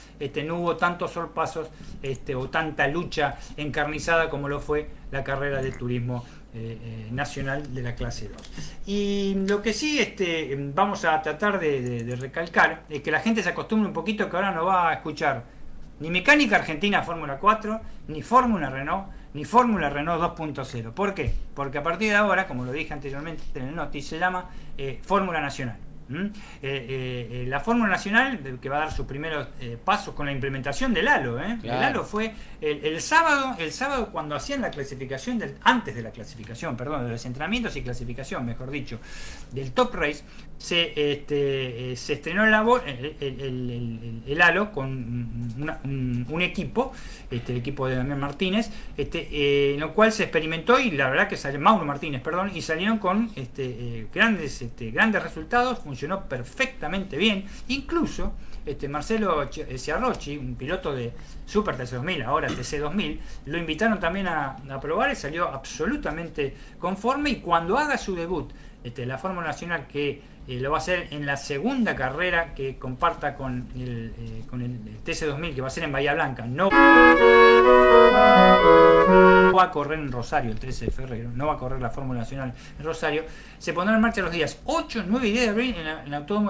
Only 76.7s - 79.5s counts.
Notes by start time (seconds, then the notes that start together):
76.70 C#4 E4 G#4 C#5
76.92 B3
77.15 A#3 F#4 C#5
77.63 B3 B4 D#5
77.89 A#3
78.10 G#3 B3 E5
78.34 F#3 D#5
78.58 E3 G#4 C#5
79.05 F#3 F#4 A#4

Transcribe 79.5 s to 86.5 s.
va a correr en Rosario el 13 de febrero, no va a correr la Fórmula Nacional en Rosario, se pondrá en marcha los días 8, 9 y 10 de abril en, el Autódromo